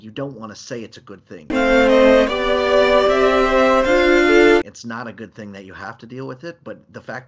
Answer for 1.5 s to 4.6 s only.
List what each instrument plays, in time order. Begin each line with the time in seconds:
1.50 cello A3, viola C4, violin C5 F5
1.88 violin D#5
2.27 cello B3, viola G4, violin D5
3.06 cello C4, violin E5
3.45 violin C5
3.83 cello D4, viola F4, violin F5
4.27 violin A4